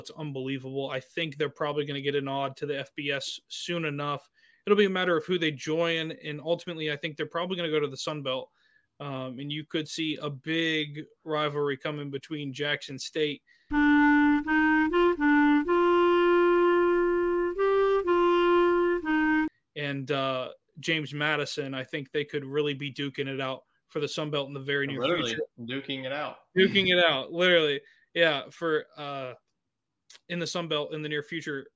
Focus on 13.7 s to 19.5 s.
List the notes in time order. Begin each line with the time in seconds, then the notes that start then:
13.71 D4
14.44 D#4
14.90 F4
15.17 D4
15.64 F4
17.55 G4
18.04 F4
19.02 D#4